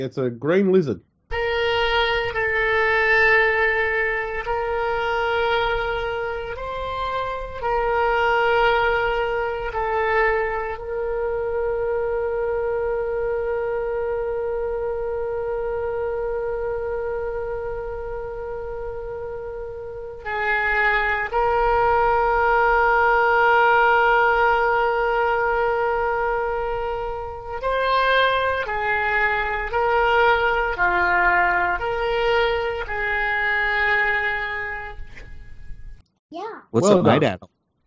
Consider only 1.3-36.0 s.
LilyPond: \new Staff \with { instrumentName = "oboe" } { \time 4/4 \tempo 4 = 57 ais'4 a'2 ais'4~ | ais'4 c''4 ais'2 | a'4 ais'2.~ | ais'1~ |
ais'2 gis'4 ais'4~ | ais'1~ | ais'4 c''4 gis'4 ais'4 | f'4 ais'4 gis'2 | }